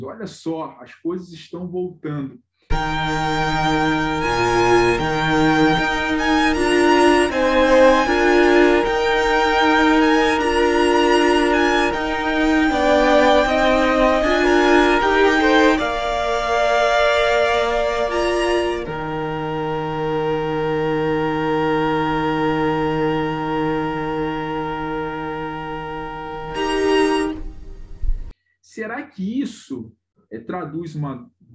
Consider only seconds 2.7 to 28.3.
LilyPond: <<
  \new Staff \with { instrumentName = "violin" } { \time 4/4 \tempo 4 = 78 g''2 gis''4 g''4~ | g''8 gis''8 ais''4 gis''2 | g''4. gis''8 ais''4. gis''8 | g''2. gis''4 |
g''4 f''2. | ais''4 g''2.~ | g''1~ | g''2. ais''4 | }
  \new Staff \with { instrumentName = "violin" } { \time 4/4 ais'1~ | ais'2 c''4 ais'4~ | ais'1~ | ais'4 d''4 dis''4~ dis''16 ais'8.~ |
ais'8 c''8 d''2.~ | d''4 ais'2.~ | ais'1~ | ais'1 | }
  \new Staff \with { instrumentName = "viola" } { \time 4/4 dis'2 f'4 dis'4~ | dis'4 f'4 dis'4 f'4 | dis'2 f'2 | dis'4 d'4 dis'4 f'4 |
g'8 a'8 ais'2. | f'4 dis'2.~ | dis'1~ | dis'2. g'4 | }
  \new Staff \with { instrumentName = "cello" } { \time 4/4 dis2 ais,4 dis4 | dis'4 d'4 c'4 d'4 | dis'2 d'2 | dis'4 b4 c'4 d'4 |
dis'4 ais2.~ | ais4 dis2.~ | dis1~ | dis2. dis'4 | }
>>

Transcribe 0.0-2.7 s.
Olha só, as coisas estão voltando.